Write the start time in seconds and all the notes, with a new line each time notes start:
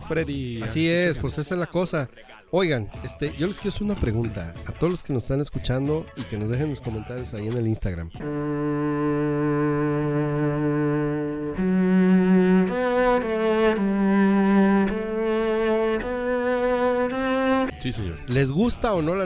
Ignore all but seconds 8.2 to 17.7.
8.20 D3
11.57 F#3
12.68 B3
13.22 A3
13.76 G3
14.89 A3
16.01 B3
17.10 C4